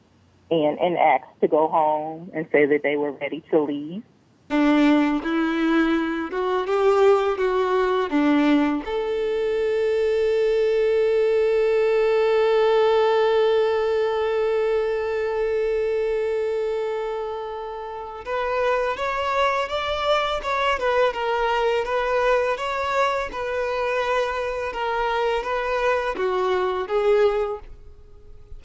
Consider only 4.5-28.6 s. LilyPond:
\new Staff \with { instrumentName = "violin" } { \time 4/4 \tempo 4 = 83 d'4 e'4. fis'8 g'4 | fis'4 d'4 a'2~ | a'1~ | a'1~ |
a'2. b'4 | cis''4 d''4 cis''8 b'8 ais'4 | b'4 cis''4 b'2 | ais'4 b'4 fis'4 gis'4 | }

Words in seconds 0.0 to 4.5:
and, and asked to go home and say that they were ready to leave.